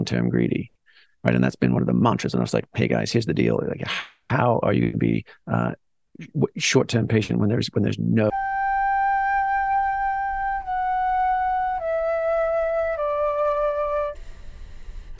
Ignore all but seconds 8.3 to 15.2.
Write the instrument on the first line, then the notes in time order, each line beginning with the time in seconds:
flute
8.30 G5
10.63 F#5
11.79 E5
12.97 D5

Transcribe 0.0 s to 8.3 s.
term greedy." Right, and that's been one of the mantras. And I was like, "Hey guys, here's the deal. Like, how are you going to be uh, short term patient when there's when there's no